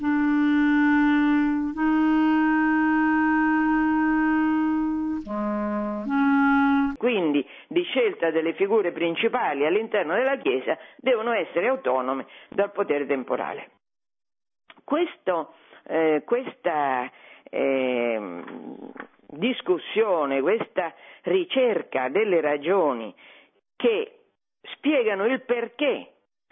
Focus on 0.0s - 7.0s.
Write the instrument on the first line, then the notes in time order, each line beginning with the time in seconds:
clarinet
0.00 D4
1.73 D#4
5.22 G#3
6.06 C#4